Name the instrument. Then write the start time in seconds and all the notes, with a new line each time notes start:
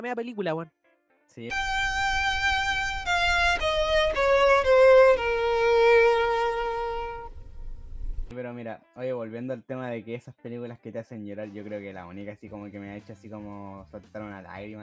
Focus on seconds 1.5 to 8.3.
violin
1.50 G5
3.05 F5
3.60 D#5
4.15 C#5
4.64 C5
5.16 A#4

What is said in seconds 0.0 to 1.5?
media película, weón. Sí,